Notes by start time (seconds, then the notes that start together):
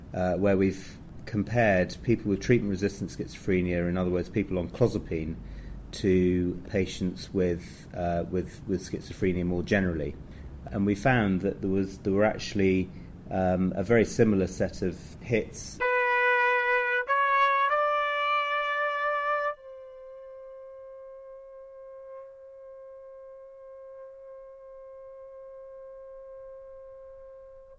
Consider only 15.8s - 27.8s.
15.80 B4
17.07 C#5
17.69 D5
19.56 C5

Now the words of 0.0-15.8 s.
where we've compared people with treatment resistant schizophrenia, in other words, people on clozapine, to patients with, uh, with, with schizophrenia more generally. And we found that there, was, there were actually um, a very similar set of hits.